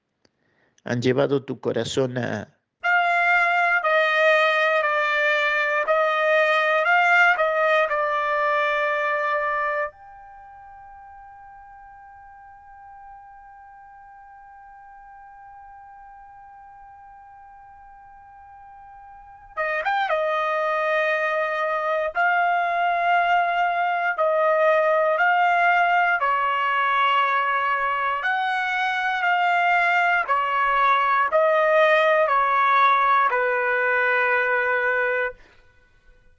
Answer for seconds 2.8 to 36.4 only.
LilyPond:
\new Staff \with { instrumentName = "trumpet" } { \time 4/4 \tempo 4 = 59 f''4 dis''4 d''4 dis''4 | f''8 dis''8 d''2 g''4~ | g''1~ | g''1~ |
g''8 dis''16 g''16 dis''2 f''4~ | f''4 dis''4 f''4 cis''4~ | cis''4 fis''4 f''4 cis''4 | dis''4 cis''4 b'2 | }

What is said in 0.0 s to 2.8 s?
han llevado tu corazón a,